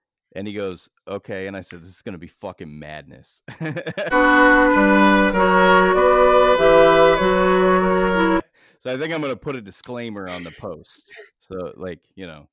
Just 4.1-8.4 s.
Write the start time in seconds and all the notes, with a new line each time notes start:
4.10 B3 D4 F#4 B4
4.70 G3 B4
5.32 F#3 F#4 A#4 C#5
5.94 B3 B4 D5
6.56 E3 G4 E5
7.16 F#3 F#4 C#5
7.81 A#4
8.14 E4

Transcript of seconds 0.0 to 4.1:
and he goes, "Okay," and I said, "This is going to be fucking madness." so